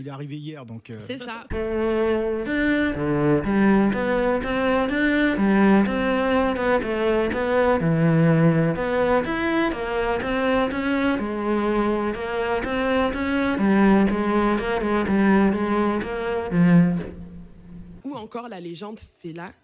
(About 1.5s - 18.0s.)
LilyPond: \new Staff \with { instrumentName = "cello" } { \time 4/4 \tempo 4 = 124 a2 d'4 d4 | g4 b4 c'4 d'4 | g4 c'4. b8 a4 | b4 e2 b4 |
e'4 ais4 c'4 cis'4 | gis2 ais4 c'4 | cis'4 g4 gis4 ais8 gis8 | g4 gis4 ais4 f4 | }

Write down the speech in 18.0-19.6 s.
Ou encore la légende Fela.